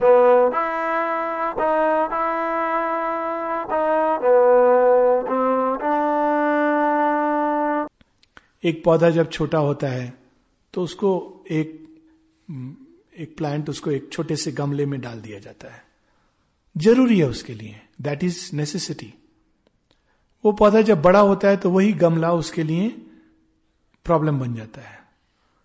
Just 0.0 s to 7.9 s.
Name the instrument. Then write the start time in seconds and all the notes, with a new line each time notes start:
trombone
0.00 B3
0.51 E4
1.58 D#4
2.10 E4
3.70 D#4
4.21 B3
5.27 C4
5.79 D4